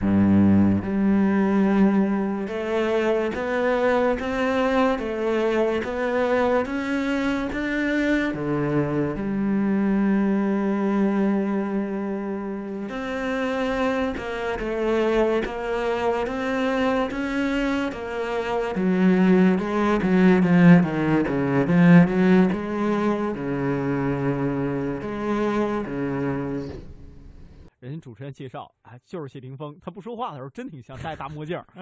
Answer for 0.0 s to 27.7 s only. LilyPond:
\new Staff \with { instrumentName = "cello" } { \time 4/4 \tempo 4 = 72 g,4 g2 a4 | b4 c'4 a4 b4 | cis'4 d'4 d4 g4~ | g2.~ g8 c'8~ |
c'4 ais8 a4 ais4 c'8~ | c'8 cis'4 ais4 fis4 gis8 | fis8 f8 dis8 cis8 f8 fis8 gis4 | cis2 gis4 cis4 | }